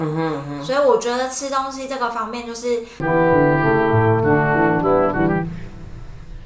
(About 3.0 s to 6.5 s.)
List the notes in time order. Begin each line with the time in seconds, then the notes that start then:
3.00 E3 B3 E4 G4
3.31 D3
3.59 C#3 A3
3.91 A2
4.22 D3 D4 F#4
4.54 E3
4.81 G3 B3 E4
5.11 E3 G3 F#4
5.28 G4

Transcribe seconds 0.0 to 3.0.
嗯哼嗯所以我觉得吃东西这个方面，就是